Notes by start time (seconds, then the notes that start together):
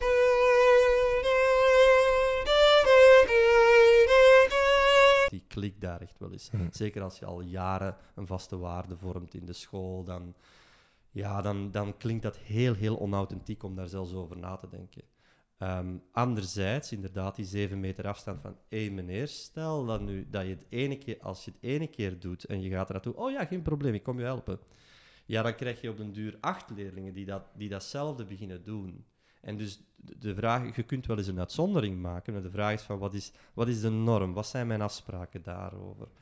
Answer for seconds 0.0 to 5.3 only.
0.00 B4
1.22 C5
2.46 D5
2.84 C5
3.27 A#4
4.06 C5
4.50 C#5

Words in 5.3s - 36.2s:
die klik daar echt wel is. Zeker als je al jaren een vaste waarde vormt in de school, dan, ja, dan, dan klinkt dat heel, heel onauthentiek om daar zelfs over na te denken. Ehm, anderzijds, inderdaad, die zeven meter afstand van hé meneer, stel dat, nu, dat je het ene keer, als je het ene keer doet en je gaat er naartoe, oh ja, geen probleem, ik kom je helpen. Ja, dan krijg je op den duur acht leerlingen die, dat, die datzelfde beginnen doen. En dus de- de vraag, je kunt wel eens een uitzondering maken, maar de vraag is van wat is, wat is de norm? Wat zijn mijn afspraken daarover?